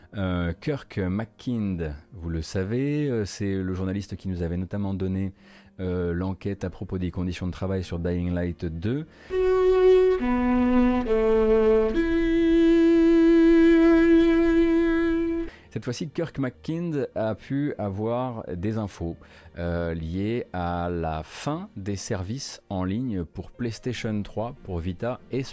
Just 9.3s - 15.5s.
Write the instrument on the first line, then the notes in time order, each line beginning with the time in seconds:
viola
9.30 F#4
10.19 B3
11.06 A3
11.94 E4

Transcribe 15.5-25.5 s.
cette fois-ci, Kirk McKind a pu avoir des infos euh, liées à la fin des services en ligne pour PlayStation 3, pour Vita et